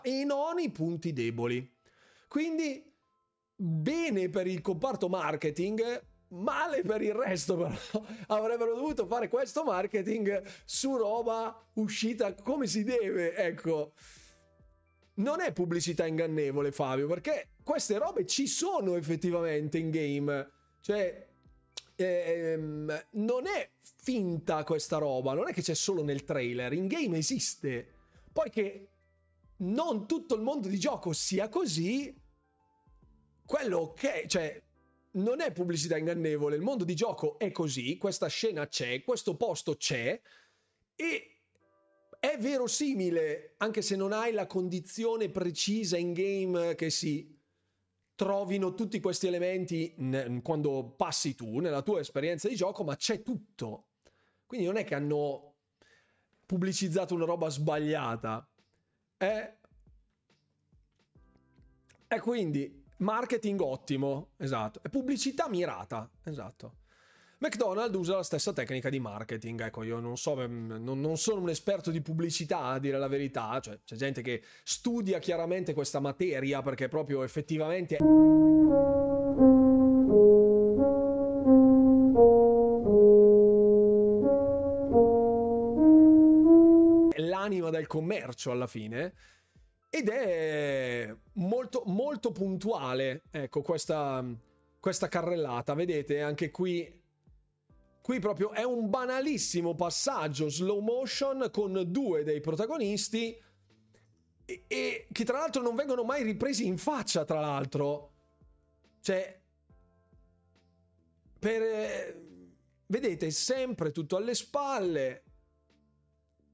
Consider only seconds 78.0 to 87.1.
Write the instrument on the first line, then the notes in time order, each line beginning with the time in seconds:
tuba
78.00 D#4
78.67 C#4
79.38 C4
80.08 G#3
80.76 C#4
81.45 C4
82.14 A#3
82.84 G#3
84.21 C#4
84.92 A#3
85.76 D#4
86.44 E4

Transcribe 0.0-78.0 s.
e non i punti deboli. Quindi bene per il comparto marketing, male per il resto però avrebbero dovuto fare questo marketing su roba uscita come si deve ecco. Non è pubblicità ingannevole Fabio perché queste robe ci sono effettivamente in game. Cioè ehm, non è finta questa roba non è che c'è solo nel trailer in game esiste. Poi che non tutto il mondo di gioco sia così quello ok cioè non è pubblicità ingannevole, il mondo di gioco è così, questa scena c'è, questo posto c'è e è verosimile, anche se non hai la condizione precisa in game che si trovino tutti questi elementi quando passi tu nella tua esperienza di gioco, ma c'è tutto. Quindi non è che hanno pubblicizzato una roba sbagliata. È... E quindi Marketing ottimo, esatto. E pubblicità mirata, esatto. McDonald's usa la stessa tecnica di marketing. Ecco, io non so, mm, non, non, sono un esperto di pubblicità, a dire la verità. Cioè, c'è gente che studia chiaramente questa materia perché proprio effettivamente